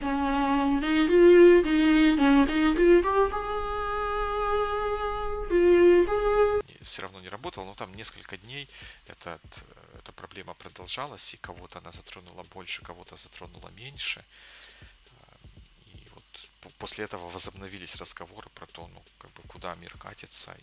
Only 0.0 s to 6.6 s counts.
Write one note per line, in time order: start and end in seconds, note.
0.01 0.81 C#4
0.81 1.08 D#4
1.08 1.63 F4
1.63 2.17 D#4
2.17 2.45 C#4
2.48 2.76 D#4
2.76 3.03 F4
3.03 3.31 G4
3.31 5.50 G#4
5.50 6.05 F4
6.07 6.61 G#4